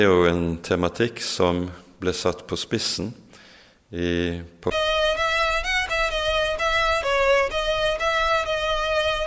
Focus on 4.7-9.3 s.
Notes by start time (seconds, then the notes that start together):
4.71 D#5
5.16 E5
5.63 F#5
5.89 E5
6.10 D#5
6.58 E5
7.02 C#5
7.51 D#5
7.99 E5
8.45 D#5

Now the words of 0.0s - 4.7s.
jo en tematikk som ble satt på spissen i, på